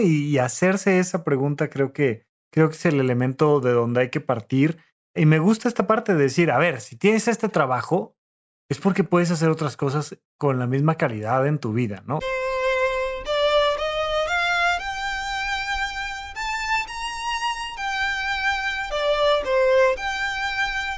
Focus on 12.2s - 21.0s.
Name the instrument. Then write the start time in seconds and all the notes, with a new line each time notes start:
violin
12.20 C5
13.25 D5
13.78 D#5
14.27 F5
14.79 G5
16.34 A5
16.87 A#5
17.77 G5
18.91 D5
19.44 C5
19.96 G5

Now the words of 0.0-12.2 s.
Y, hacerse esa pregunta creo que, creo que es el elemento de donde hay que partir. Y me gusta esta parte de decir, a ver, si tienes este trabajo, es porque puedes hacer otras cosas con la misma calidad en tu vida, ¿no?